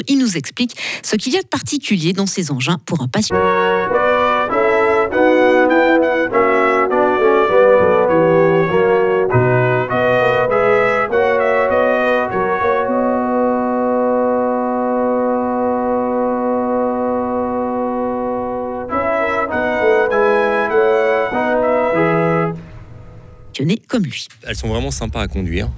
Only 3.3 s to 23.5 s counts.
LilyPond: <<
  \new Staff \with { instrumentName = "trumpet" } { \time 4/4 \tempo 4 = 100 cis''4 d''4 e''4 fis''4 | g''8 fis''8 e''4 d''2 | cis''2 b'4 dis''4 | e''4 fis''8 e''8 dis''4 cis''4 |
dis''1~ | dis''1~ | dis''2 e''4 fis''4 | gis''4 fis''4. e''4. | }
  \new Staff \with { instrumentName = "horn" } { \time 4/4 ais'4 b'4 a'4 fis'4 | e'4 fis'2 b'8 a'8 | g'4 fis'2 b'4~ | b'4 cis''4. b'8 ais'8 cis''8~ |
cis''8 b'2.~ b'8~ | b'1~ | b'2~ b'8 ais'8 b'4~ | b'4 cis''4 b'2 | }
  \new Staff \with { instrumentName = "trombone" } { \time 4/4 fis'2 e'4 b4~ | b4 cis'4 d'8 cis'8 b4~ | b4 ais4 dis'4 fis'4 | gis'4 fis'2.~ |
fis'1~ | fis'1~ | fis'2 e'4 dis'4 | e'2 dis'4 gis'4 | }
  \new Staff \with { instrumentName = "tuba" } { \time 4/4 fis4 b4 cis'4 dis'4 | e'4 ais4 b8 a8 g8 fis8 | e4 fis4 b,4 b8 ais8 | gis4 ais4 b4 fis8 ais8 |
b1~ | b1~ | b2 cis'4 b8 a8 | gis4 a4 b4 e4 | }
>>